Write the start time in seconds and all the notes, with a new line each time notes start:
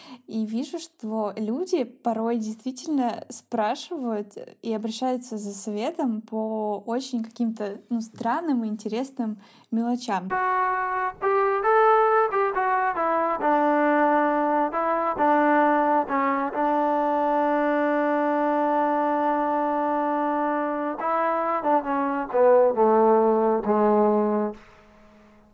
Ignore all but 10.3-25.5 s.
10.30 F#4
11.22 G4
11.63 A4
12.31 G4
12.54 F#4
12.95 E4
13.41 D4
14.72 E4
15.17 D4
16.08 C#4
16.53 D4
20.99 E4
21.63 D4
21.83 C#4
22.32 B3
22.74 A3
23.65 G#3